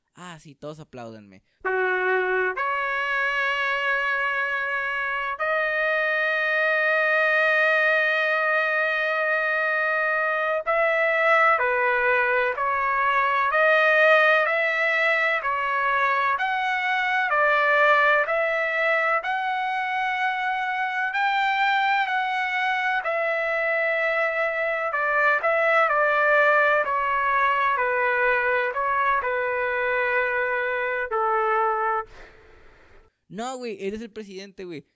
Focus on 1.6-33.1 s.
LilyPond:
\new Staff \with { instrumentName = "trumpet" } { \time 4/4 \tempo 4 = 63 fis'4 cis''2. | dis''1~ | dis''4. e''4 b'4 cis''8~ | cis''8 dis''4 e''4 cis''4 fis''8~ |
fis''8 d''4 e''4 fis''4.~ | fis''8 g''4 fis''4 e''4.~ | e''8 d''8 e''8 d''4 cis''4 b'8~ | b'8 cis''8 b'2 a'4 | }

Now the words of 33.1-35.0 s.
No, güey, eres el presidente, güey.